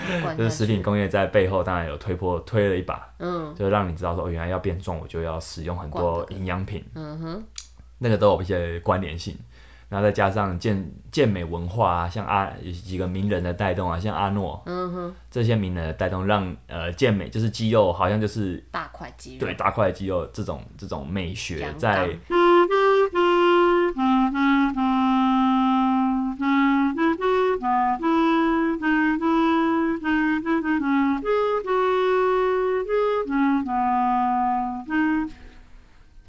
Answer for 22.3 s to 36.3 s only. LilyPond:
\new Staff \with { instrumentName = "clarinet" } { \time 4/4 \tempo 4 = 148 f'4 g'4 f'2 | c'4 cis'4 c'2~ | c'2 cis'4. e'8 | fis'4 b4 e'2 |
dis'4 e'2 dis'4 | e'8 dis'8 cis'4 gis'4 fis'4~ | fis'2 gis'4 cis'4 | b2. dis'4 | }